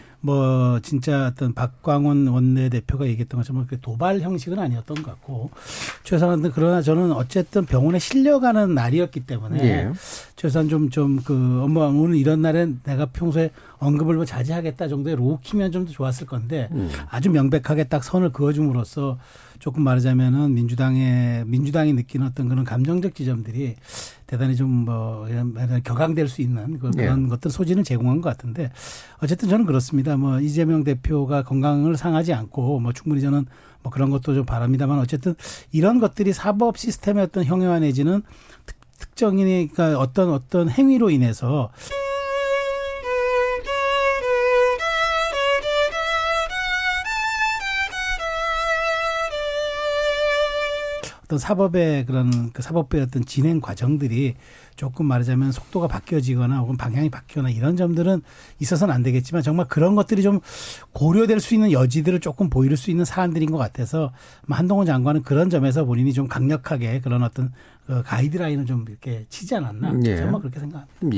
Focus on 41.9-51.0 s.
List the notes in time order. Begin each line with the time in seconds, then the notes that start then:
41.90 C#5
43.02 B4
43.66 C#5
44.21 B4
44.78 E5
45.32 C#5
45.62 D5
45.91 E5
46.49 F#5
47.04 A5
47.60 G5
47.91 F#5
48.18 E5
49.30 D5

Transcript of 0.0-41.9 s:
뭐 진짜 어떤 박광원 원내대표가 얘기했던 것처럼 그 도발 형식은 아니었던 것 같고 최소한 그러나 저는 어쨌든 병원에 실려가는 날이었기 때문에 예. 최소한 좀 좀 그 엄마 오늘 이런 날엔 내가 평소에 언급을 뭐 자제하겠다 정도의 로키면 좀 더 좋았을 건데 음. 아주 명백하게 딱 선을 그어줌으로써 조금 말하자면은 민주당의 민주당이 느끼는 어떤 그런 감정적 지점들이 대단히 좀뭐 격앙될 수 있는 그- 그런 예. 것들 소지는 제공한 것 같은데 어쨌든 저는 그렇습니다. 뭐 이재명 대표가 건강을 상하지 않고 뭐 충분히 저는 뭐 그런 것도 좀 바랍니다만 어쨌든 이런 것들이 사법 시스템의 어떤 형해화 내지는 특- 특정인이 그러니까 어떤 어떤 행위로 인해서